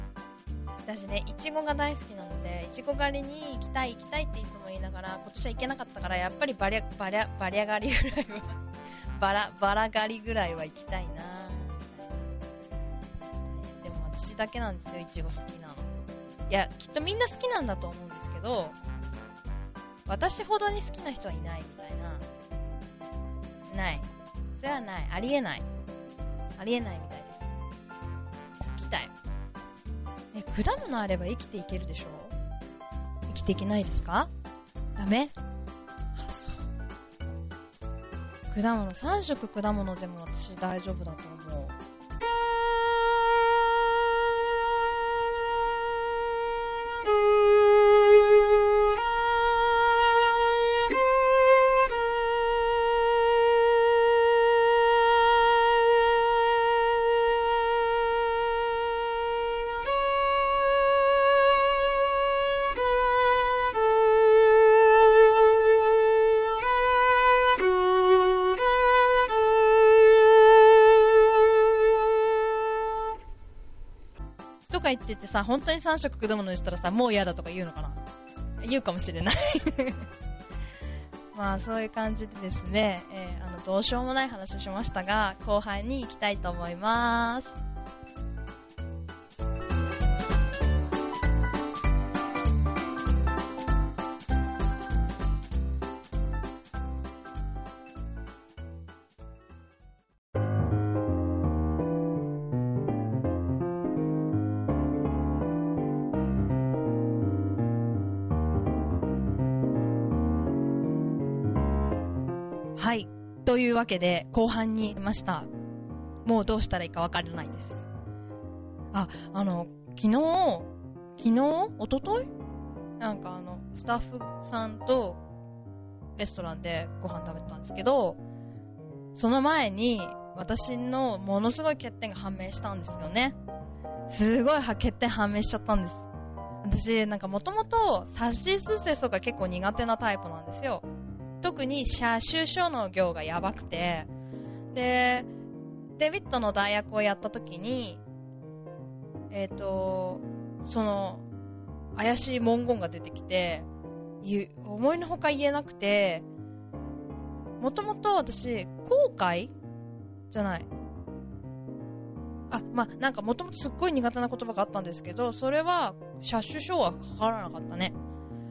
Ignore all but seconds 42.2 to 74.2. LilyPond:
\new Staff \with { instrumentName = "violin" } { \time 4/4 \tempo 4 = 62 ais'1~ | ais'4 gis'2 ais'4~ | ais'4 c''4 ais'2~ | ais'1~ |
ais'2~ ais'16 cis''4.~ cis''16~ | cis''4~ cis''16 b'4 a'4.~ a'16~ | a'4~ a'16 b'4 fis'4 b'8. | a'1 | }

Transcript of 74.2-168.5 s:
とか言っててさ、本当に3食果物にしたらさ、もう嫌だとか言うのかな？言うかもしれないまあそういう感じでですね、えー、あのどうしようもない話をしましたが、後半に行きたいと思います。というわけで、後半にいました。もうどうしたらいいかわからないです。あ、あの、昨日、昨日一昨日？なんかあの、スタッフさんとレストランでご飯食べたんですけど、その前に私のものすごい欠点が判明したんですよね。すごい欠点判明しちゃったんです。私、なんかもともと、サッシスセソが結構苦手なタイプなんですよ。特に車種書の行がやばくて、で、デビットの代役をやった時に、えっ、ー、と、その、怪しい文言が出てきて、思いのほか言えなくて、もともと私、後悔？じゃない。あ、まあなんかもともとすっごい苦手な言葉があったんですけど、それは、車種書はかからなかったね。